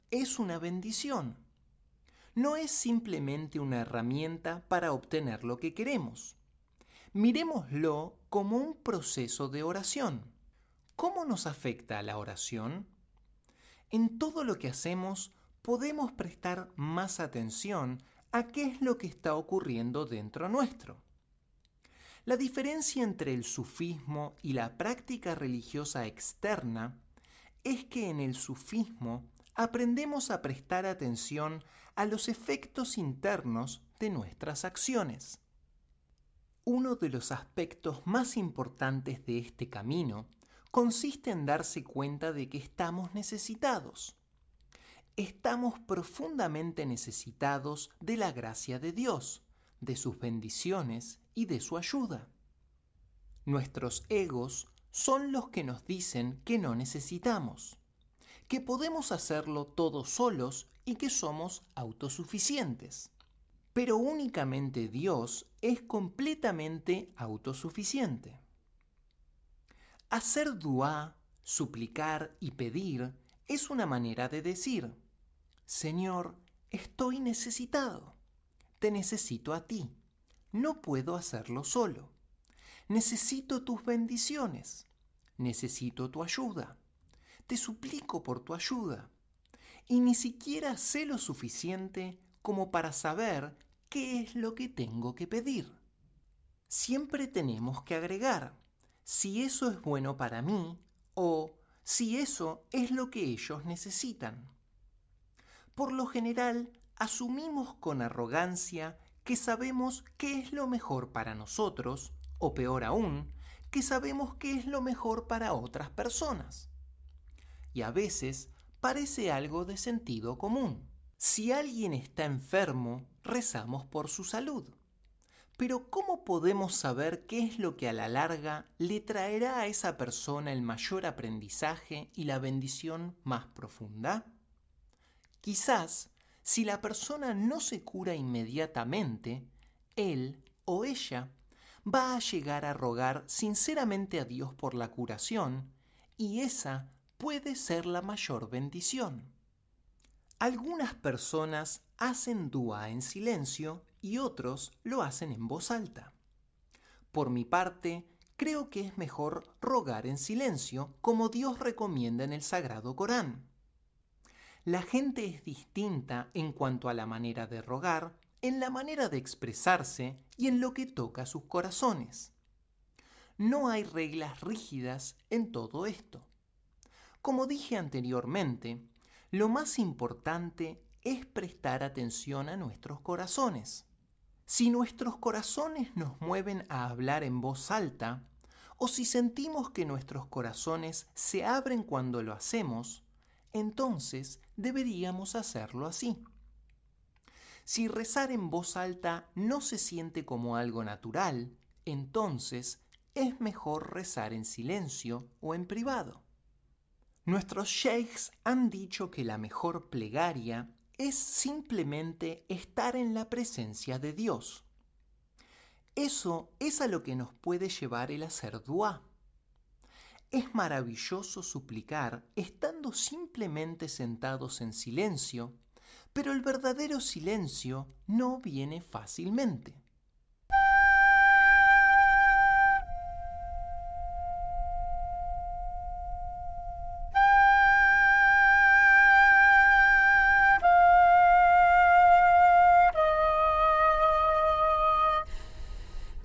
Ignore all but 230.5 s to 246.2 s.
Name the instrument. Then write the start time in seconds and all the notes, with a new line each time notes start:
flute
230.50 G5
232.81 F5
237.13 G5
240.61 F5
242.94 D#5